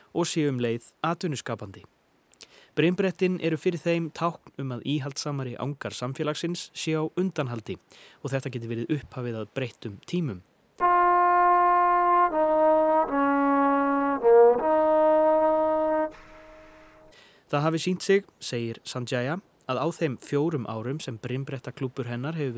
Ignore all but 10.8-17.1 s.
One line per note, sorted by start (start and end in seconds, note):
10.80 12.31 F4
12.31 13.06 D#4
13.07 14.20 C#4
14.20 14.58 A#3
14.59 16.11 D#4